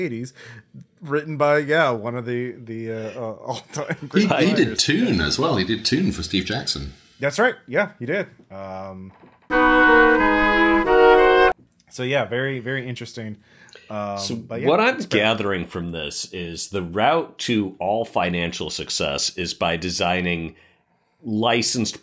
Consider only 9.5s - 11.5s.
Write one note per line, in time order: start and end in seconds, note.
9.50 9.84 B3
9.50 10.50 D#4
9.50 10.18 F#4
9.50 10.85 B4
9.86 10.18 A#3
10.18 10.83 G#3
10.18 10.85 G#4
10.52 10.83 E4
10.83 11.51 D#3
10.83 11.51 F#4
10.83 11.17 A#4
10.83 11.52 F#5
11.17 11.51 C5